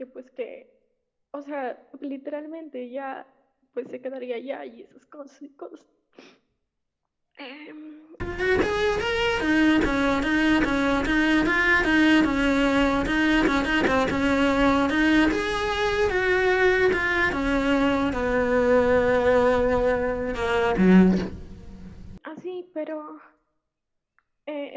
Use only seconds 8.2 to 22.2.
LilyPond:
\new Staff \with { instrumentName = "cello" } { \time 4/4 \tempo 4 = 148 f'8 fis'8 gis'4 ais'4 dis'4 | cis'4 dis'4 cis'4 dis'4 | f'4 dis'4 cis'2 | dis'4 cis'8 dis'8 c'8 cis'4.~ |
cis'8 dis'4 gis'2 fis'8~ | fis'4. f'4 cis'4.~ | cis'8 b2.~ b8~ | b2 ais4 fis4 | }